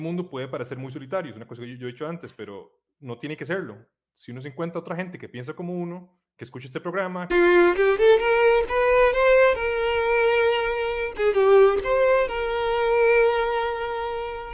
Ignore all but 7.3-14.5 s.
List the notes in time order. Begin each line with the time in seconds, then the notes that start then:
7.30 F4
7.76 G4
7.98 A4
8.19 A#4
8.68 B4
9.13 C5
9.54 A#4
11.16 G#4
11.34 G4
11.83 C5
12.28 A#4